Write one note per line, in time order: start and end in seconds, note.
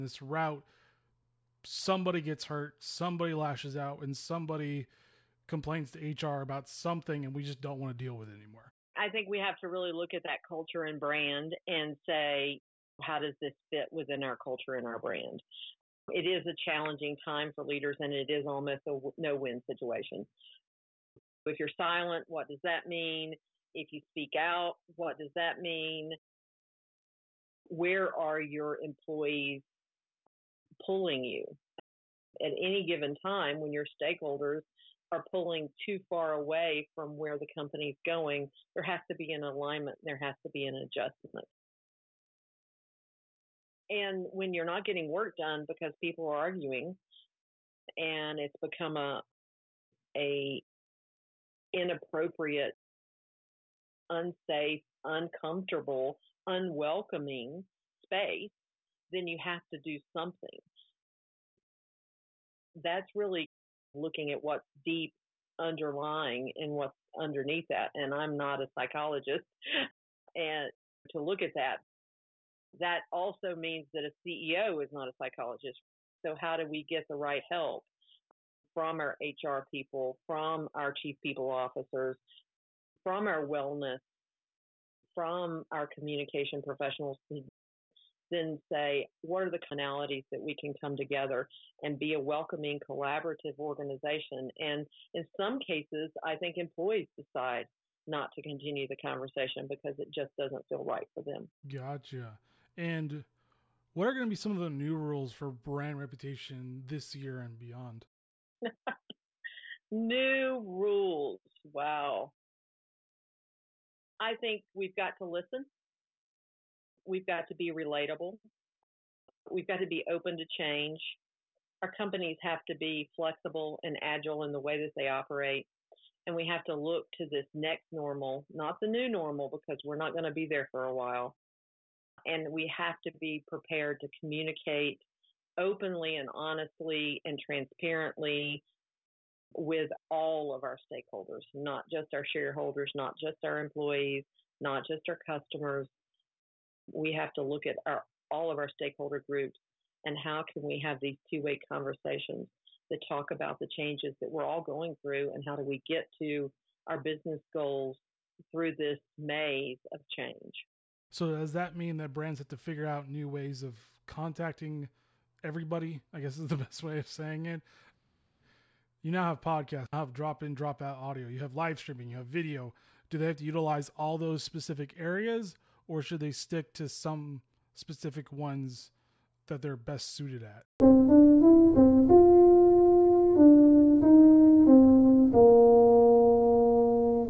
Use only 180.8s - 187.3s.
180.80 181.08 C4
181.08 181.40 D4
181.41 181.73 E4
181.75 182.08 C4
182.09 183.36 F4
183.36 184.01 D4
184.01 184.66 D#4
184.66 185.31 C4
185.33 187.28 A#3